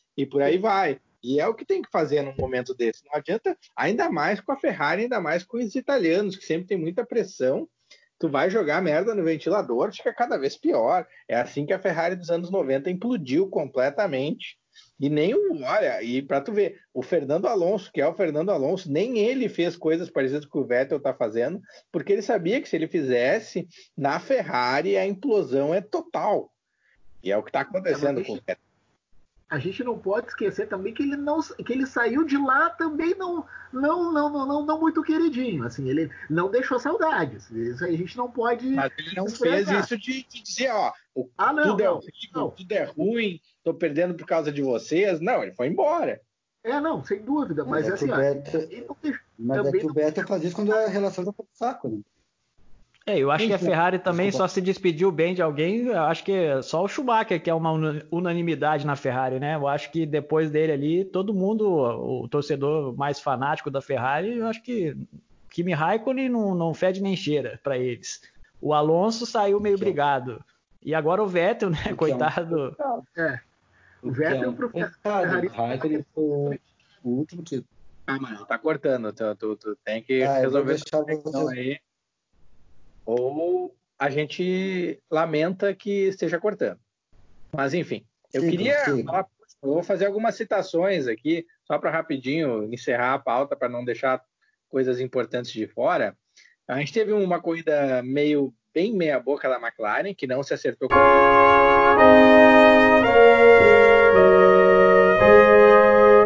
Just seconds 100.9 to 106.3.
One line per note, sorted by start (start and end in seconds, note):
100.90 101.98 C#4
100.90 101.96 F4
100.90 103.03 G#4
100.90 101.97 C#5
101.96 103.05 C4
101.96 103.01 D#4
101.96 103.03 D#5
103.01 103.59 A#3
103.01 105.16 A#4
103.01 105.17 C#5
103.01 104.11 F5
103.59 104.12 G#3
104.12 105.19 F#3
104.12 106.25 D#5
105.17 106.25 G#3
105.17 106.25 G#4
105.17 106.24 C5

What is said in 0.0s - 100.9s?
e por aí vai. E é o que tem que fazer num momento desse. Não adianta, ainda mais com a Ferrari, ainda mais com os italianos, que sempre tem muita pressão. Tu vai jogar merda no ventilador, fica cada vez pior. É assim que a Ferrari dos anos 90 implodiu completamente. E nem o, olha, e para tu ver, o Fernando Alonso, que é o Fernando Alonso, nem ele fez coisas parecidas com o Vettel tá fazendo, porque ele sabia que se ele fizesse na Ferrari a implosão é total. E é o que está acontecendo é, com o Vettel a gente não pode esquecer também que ele não que ele saiu de lá também não não não não, não, não muito queridinho assim ele não deixou saudades isso aí a gente não pode mas ele não fez isso de, de, dizer ó o, ah, não, tudo, é não, é horrível, não. tudo é ruim tô perdendo por causa de vocês não ele foi embora é não sem dúvida mas, mas é assim ó, Beto, mas é que o Beto faz isso quando a relação tá pro saco né? É, eu acho que a Ferrari também só se despediu bem de alguém. Acho que é só o Schumacher que é uma unanimidade na Ferrari, né? Eu acho que depois dele ali, todo mundo, o torcedor mais fanático da Ferrari, eu acho que Kimi Raikkonen não, não fede nem cheira para eles. O Alonso saiu meio brigado. E agora o Vettel, né? O Coitado. É. O Vettel pro Ferrari. O Raikkonen foi o último título. Ah, mano, tá cortando. Tu, tu, tu tem que ah, resolver essa questão aí ou a gente lamenta que esteja cortando. Mas enfim, eu sim, queria sim. eu vou fazer algumas citações aqui, só para rapidinho encerrar a pauta para não deixar coisas importantes de fora. A gente teve uma corrida meio bem meia boca da McLaren, que não se acertou